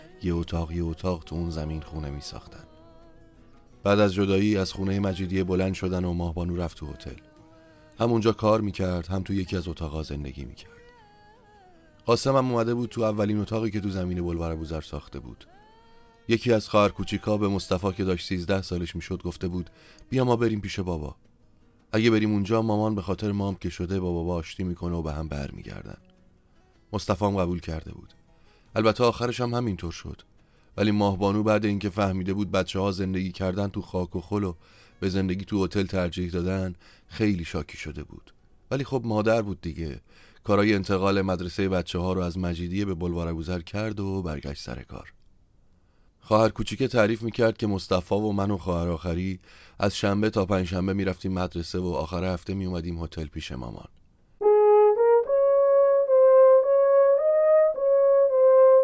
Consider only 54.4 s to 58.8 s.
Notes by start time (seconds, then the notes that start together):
54.41 G#4
54.96 A#4
55.25 C#5
56.07 C5
56.62 C#5
57.18 D#5
57.75 C#5
58.29 C5